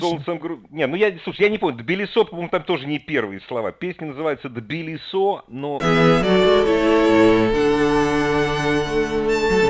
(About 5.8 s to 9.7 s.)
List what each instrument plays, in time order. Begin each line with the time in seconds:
5.80 cello E3, viola B3, violin G#4 E5
6.20 cello F#3, viola F#4, violin A4 D5
6.45 cello G#3
6.64 cello A3, viola E4, violin C#5
7.09 cello A2
7.52 cello D3, viola D4, violin F#5
8.86 viola A3
9.28 violin A5
9.38 violin G#4
9.49 cello F#3, violin A4
9.61 cello C#3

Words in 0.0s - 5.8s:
солнцем. гру- Не, ну я, слушай, я не помню, Тбилисо, по-моему, там тоже не первые слова. Песня называется Тбилисо, но,